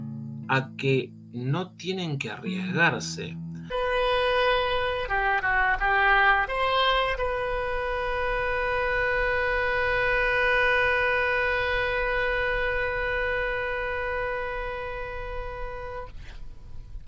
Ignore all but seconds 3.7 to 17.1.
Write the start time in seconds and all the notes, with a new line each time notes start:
3.70 B4
5.08 G4
5.42 F#4
5.79 G4
6.47 C5
7.18 B4